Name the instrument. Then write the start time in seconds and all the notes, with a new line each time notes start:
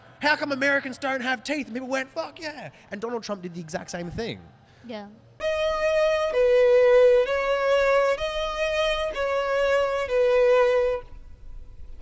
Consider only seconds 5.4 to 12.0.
violin
5.40 D#5
6.32 B4
7.26 C#5
8.17 D#5
9.14 C#5
10.08 B4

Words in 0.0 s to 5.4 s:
How come Americans don't have teeth? And people went, fuck yeah. And Donald Trump did the exact same thing. Yeah.